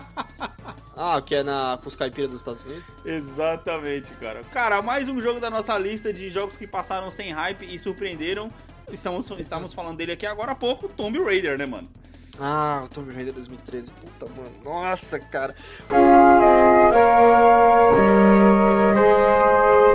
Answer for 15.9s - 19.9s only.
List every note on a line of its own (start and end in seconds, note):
15.90 16.41 C#4
15.90 16.92 F4
15.90 16.92 G#4
15.90 16.40 F5
16.40 16.90 C4
16.40 16.91 D#5
16.90 17.91 A#3
16.90 18.94 A#4
16.90 18.95 C#5
16.90 17.92 F5
17.93 18.96 G3
17.93 19.95 D#5
18.94 19.95 G#3
18.94 19.95 G#4
18.94 19.95 C5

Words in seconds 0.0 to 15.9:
Ah, que é na, com os caipiras dos Estados Unidos? Exatamente, cara. Cara, mais um jogo da nossa lista de jogos que passaram sem hype e surpreenderam. Estamos, estamos falando dele aqui agora há pouco, Tomb Raider, né, mano? Ah, o Tomb Raider 2013. Puta, mano. Nossa, cara.